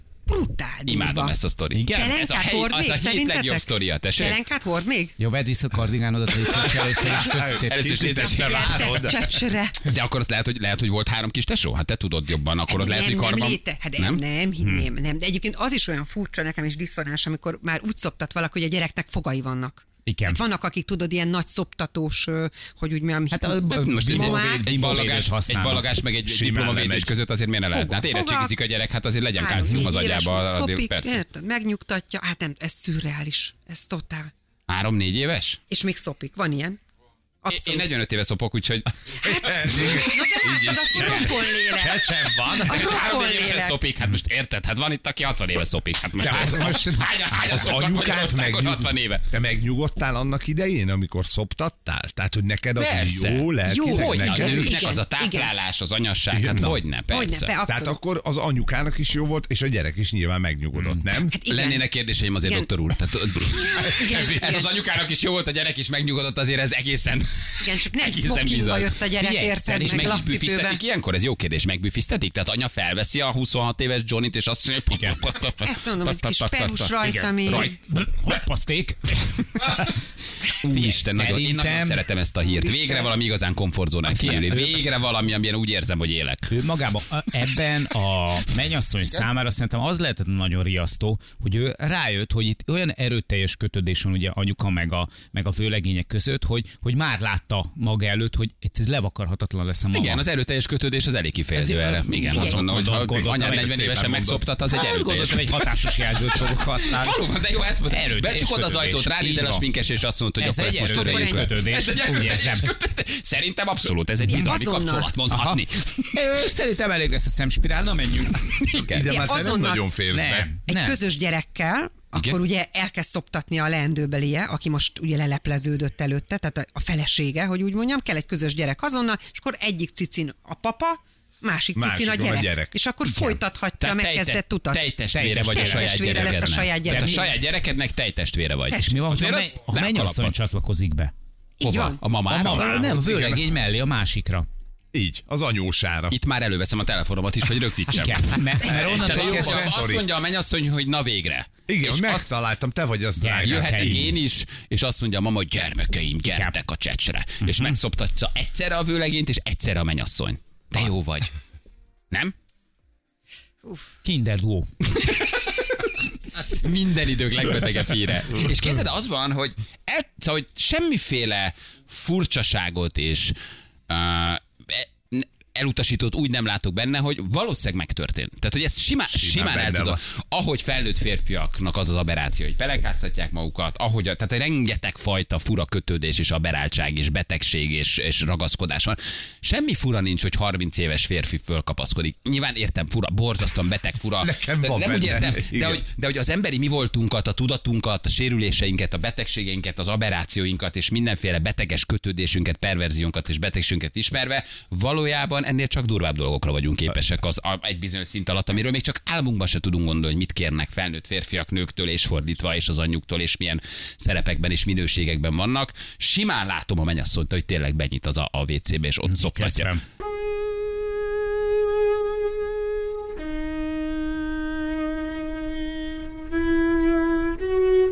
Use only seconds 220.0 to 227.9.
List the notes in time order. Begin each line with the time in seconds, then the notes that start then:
220.00 G#4
223.18 D#4
226.30 E4
227.40 F#4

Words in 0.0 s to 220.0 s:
brutál durva. Imádom ezt a sztorit. Igen? Ez a, hely, hord az még, a hét legjobb sztoria, tessék? Pelenkát hord még? Jó, vedd vissza a kardigánodat, légy szíves, először is szépen. Először is várod. De akkor az lehet, hogy, lehet, hogy volt három kis tesó? Hát te tudod jobban, akkor az lehet, nem, hogy karban... nem, léte, hát nem, nem, hinném, nem. De egyébként az is olyan furcsa nekem is diszonás, amikor már úgy szoptat valaki, hogy a gyereknek fogai vannak. Igen. Hát vannak, akik tudod, ilyen nagy szoptatós, hogy úgy mondjam, Hát a- Most egy, egy, ballagás, egy ballagás meg egy diplomavédés között azért miért ne lehet? Hát érettségizik a gyerek, hát azért legyen három, kálcium az agyába. szopik, Persze. érted, megnyugtatja, hát nem, ez szürreális, ez totál. Három-négy éves? És még szopik, van ilyen? Én Abszolút. 45 éve szopok, úgyhogy Na de látod, akkor rokon lélek. Csecsen van. A Hát három évesen szopik, hát most érted? Hát van itt, aki 60 éve szopik. Hát most hány, most- hány, hány, Az anyukát Magyarországon 60 éve? Te megnyugodtál annak idején, amikor szoptattál? Tehát, hogy neked az Persze. jó lelkileg Jó, Hogy a neked igen, is? nőknek az a táplálás, az anyasság, Igen, hát hogyne, Hogyne, persze. Tehát akkor az anyukának is jó volt, és a gyerek is nyilván megnyugodott, nem? Hát. Lennének kérdéseim azért, doktor úr. Ez az anyukának is jó volt, a gyerek is megnyugodott, azért ez egészen Igen, csak nem bizarr. jött a gyerek, Figyelj, érted, és meg meg is büfisztetik ilyenkor? Ez jó kérdés, megbüfisztetik? Tehát anya felveszi a 26 éves Johnnyt, és azt mondja, Igen. Ezt mondom, hogy kis perus rajta még. Hoppaszték. Úristen, nagyon, én nagyon szeretem ezt a hírt. Végre valami igazán komfortzónán kívüli. Végre valami, amilyen úgy érzem, hogy élek. Ő magában a- ebben a mennyasszony számára szerintem az lehetett nagyon riasztó, hogy ő rájött, hogy itt olyan erőteljes kötődés van ugye anyuka meg a, meg a főlegények között, hogy, hogy már látta maga előtt, hogy ez levakarhatatlan lesz a mama. Igen, az erőteljes kötődés az elég kifejező Ez- erre. Igen, azt mondom, hogy ha anyád nagyon 40 szépen évesen megszoptat, az egy Hát erőteljes. egy hatásos jelzőt fogok használni. Valóban, de jó, ezt mondod. Becsukod az ajtót, ránézel a sminkes, és azt mondod, hogy Ez akkor egy ezt most erőteljes töröljük. kötődés. Ez egy Úgy erőteljes érzem. kötődés. Szerintem abszolút, ez egy bizalmi kapcsolat, mondhatni. Szerintem elég lesz a szemspirál, na menjünk. Igen. Ide már te nem azonnal- nagyon férsz be. Egy közös gyerekkel, akkor ugye elkezd szoptatni a leendőbelie, aki most ugye lelepleződött előtte, tehát a- felesége, hogy úgy mondjam, kell egy közös gyerek azonnal, és akkor egyik cicin a papa, másik cicin a Másikon a gyerek. gyerek. És akkor folytathatja a megkezdett utat. Tejtestvére vagy a saját lesz a gyerekednek. saját Tehát a saját gyerekednek tejtestvére vagy. És Mi van, ha Azért a, az menny- a le a mennyasszony csatlakozik be? Így Hova? van. A mamára? A mama, nem, igen. vőlegény mellé, a másikra. Így, az anyósára. Itt már előveszem a telefonomat is, hogy rögzítsem. Igen, mert, mert onnantól kezdve... azt mondja a mennyasszony, hogy na végre. Igen, és megtaláltam, te vagy az drága. jöhetek én is, és azt mondja a mama, hogy gyermekeim, gyertek a csecsre. És megszoptatja egyszerre a vőlegényt, és egyszerre a mennyasszony. De jó vagy. Nem? Kinder duo. Minden idők legbetegebb híre. És képzeld, az van, hogy, el, szóval, hogy semmiféle furcsaságot és uh, elutasítót úgy nem látok benne, hogy valószínűleg megtörtént. Tehát, hogy ez simán, simán, simán el tudom. Ahogy felnőtt férfiaknak az az aberráció, hogy pelenkáztatják magukat, ahogy, tehát rengeteg fajta fura kötődés és aberáltság és betegség és, és ragaszkodás van. Semmi fura nincs, hogy 30 éves férfi fölkapaszkodik. Nyilván értem, fura, borzasztóan beteg fura. Nekem van nem úgy benne, értem, de hogy, de hogy az emberi mi voltunkat, a tudatunkat, a sérüléseinket, a betegségeinket, az aberrációinkat és mindenféle beteges kötődésünket, perverziónkat és betegségünket ismerve, valójában ennél csak durvább dolgokra vagyunk képesek az a, egy bizonyos szint alatt, amiről még csak álmunkban se tudunk gondolni, hogy mit kérnek felnőtt férfiak nőktől és fordítva, és az anyjuktól, és milyen szerepekben és minőségekben vannak. Simán látom a mennyasszonyt, hogy tényleg benyit az a, a WC-be, és ott szoptatja.